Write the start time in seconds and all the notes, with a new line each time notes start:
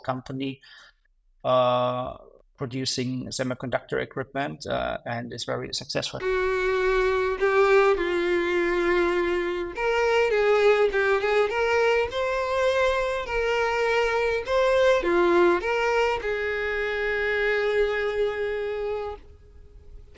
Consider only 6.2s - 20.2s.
6.20 F#4
7.40 G4
7.96 F4
9.75 A#4
10.30 G#4
10.92 G4
11.21 G#4
11.49 A#4
12.11 C5
13.25 A#4
14.46 C5
15.03 F4
15.60 A#4
16.21 G#4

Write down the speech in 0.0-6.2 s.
company uh, producing semiconductor equipment uh, and is very successful